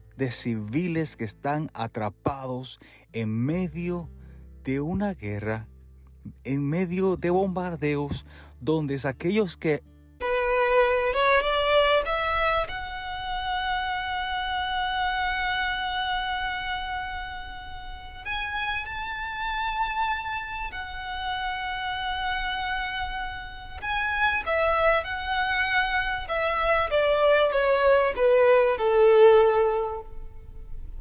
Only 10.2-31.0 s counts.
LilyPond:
\new Staff \with { instrumentName = "violin" } { \time 4/4 \tempo 4 = 97 b'4. cis''8 d''4 e''4 | fis''1~ | fis''1~ | fis''4 gis''4 a''2~ |
a''4 fis''2.~ | fis''2 gis''4 e''4 | fis''2 e''4 d''4 | cis''4 b'4 a'2 | }